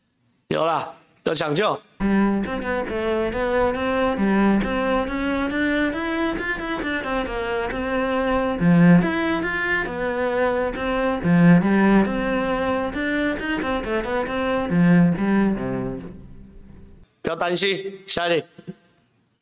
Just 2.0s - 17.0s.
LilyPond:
\new Staff \with { instrumentName = "cello" } { \time 4/4 \tempo 4 = 137 g4 c'8 b8 a4 b4 | c'4 g4 c'4 cis'4 | d'4 e'4 f'8 e'8 d'8 c'8 | ais4 c'2 f4 |
e'4 f'4 b2 | c'4 f4 g4 c'4~ | c'4 d'4 dis'8 c'8 a8 b8 | c'4 f4 g4 c4 | }